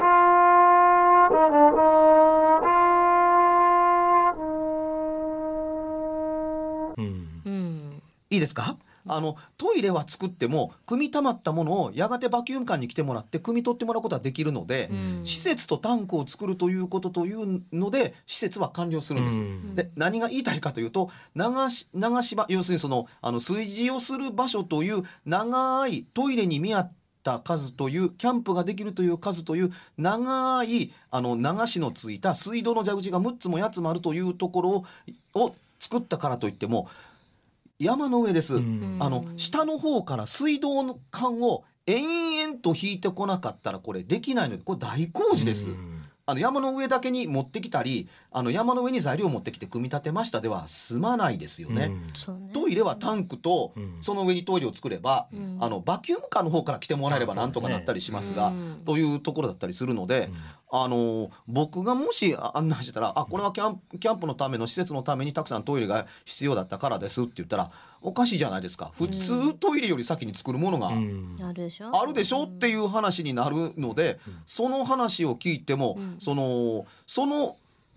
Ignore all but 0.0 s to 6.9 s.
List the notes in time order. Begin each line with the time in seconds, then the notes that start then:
0.00 F4
1.32 D#4
1.50 D4
1.75 D#4
2.63 F4
4.34 D#4